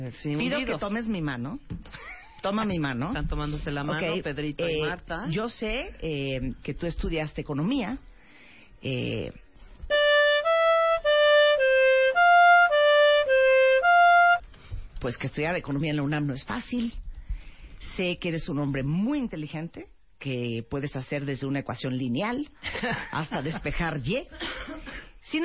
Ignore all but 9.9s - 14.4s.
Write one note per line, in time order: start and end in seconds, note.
9.90 10.43 D5
10.43 10.99 E5
11.03 11.57 D5
11.57 12.14 C5
12.14 12.69 F5
12.69 13.25 D5
13.26 13.81 C5
13.81 14.37 F5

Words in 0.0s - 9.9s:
Sí, Pido que tomes mi mano. Toma mi mano. Están tomándose la mano Pedrito y eh, Marta. Yo sé eh, que tú estudiaste economía. eh,